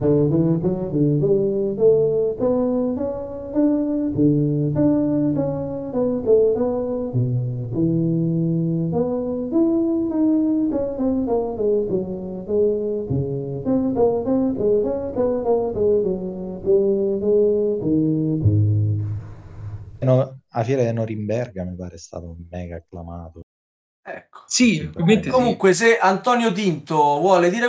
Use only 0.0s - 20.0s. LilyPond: \new Staff \with { instrumentName = "tuba" } { \time 4/4 \tempo 4 = 101 d8 e8 fis8 d8 g4 a4 | b4 cis'4 d'4 d4 | d'4 cis'4 b8 a8 b4 | b,4 e2 b4 |
e'4 dis'4 cis'8 c'8 ais8 gis8 | fis4 gis4 cis4 c'8 ais8 | c'8 gis8 cis'8 b8 ais8 gis8 fis4 | g4 gis4 dis4 gis,4 | }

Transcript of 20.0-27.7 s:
no, a Fiera di Norimberga mi pare stato mega acclamato. Ecco. Sì, ovviamente Comunque, sì. se Antonio Tinto vuole dire